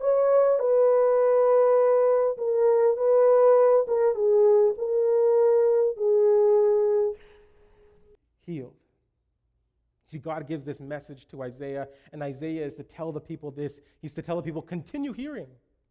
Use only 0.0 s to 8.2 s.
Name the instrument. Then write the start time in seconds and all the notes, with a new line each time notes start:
horn
0.00 C#5
0.59 B4
2.37 A#4
2.96 B4
3.87 A#4
4.14 G#4
4.78 A#4
5.96 G#4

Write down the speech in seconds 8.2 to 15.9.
healed. See, God gives this message to Isaiah, and Isaiah is to tell the people this. He's to tell the people, continue hearing,